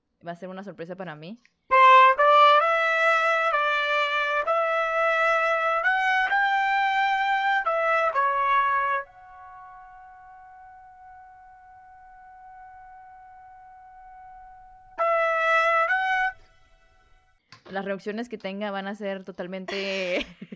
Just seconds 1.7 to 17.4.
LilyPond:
\new Staff \with { instrumentName = "trumpet" } { \time 4/4 \tempo 4 = 131 c''4 d''4 e''2 | d''2 e''2~ | e''4 fis''4 g''2~ | g''4 e''4 cis''2 |
fis''1~ | fis''1~ | fis''1~ | fis''4 e''2 fis''4 | }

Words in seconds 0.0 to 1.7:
va a ser una sorpresa para mí.